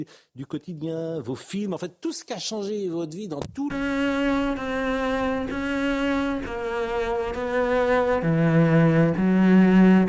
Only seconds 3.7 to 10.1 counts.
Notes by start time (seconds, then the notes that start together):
3.70 C#4
4.56 C4
5.50 C#4
6.45 A#3
7.34 B3
8.22 E3
9.17 F#3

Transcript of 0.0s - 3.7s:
du, quotidien, vos films, en fait tout ce qui a changé votre vie dans tous